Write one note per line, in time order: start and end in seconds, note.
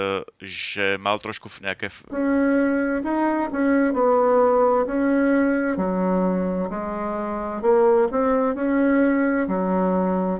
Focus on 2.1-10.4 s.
2.10 3.02 C#4
3.03 3.49 D#4
3.52 3.93 C#4
3.93 4.85 B3
4.86 5.77 C#4
5.77 6.69 F#3
6.69 7.61 G#3
7.61 8.07 A#3
8.11 8.55 C4
8.55 9.47 C#4
9.48 10.40 F#3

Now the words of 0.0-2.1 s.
že mal trošku nejaké